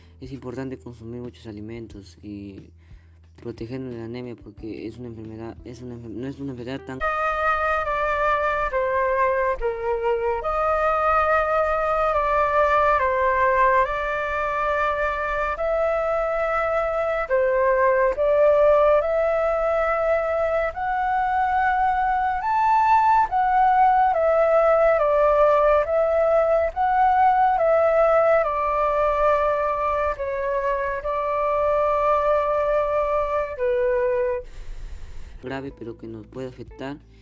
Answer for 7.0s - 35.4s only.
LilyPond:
\new Staff \with { instrumentName = "flute" } { \time 4/4 \tempo 4 = 70 dis''4 d''4 c''4 ais'4 | dis''2 d''4 c''4 | d''2 e''2 | c''4 d''4 e''2 |
fis''2 a''4 fis''4 | e''4 d''4 e''4 fis''4 | e''4 d''2 cis''4 | d''2. b'4 | }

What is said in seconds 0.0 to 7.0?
Es importante consumir muchos alimentos y protegernos de la anemia porque es una enfermedad, es una, no es una enfermedad tan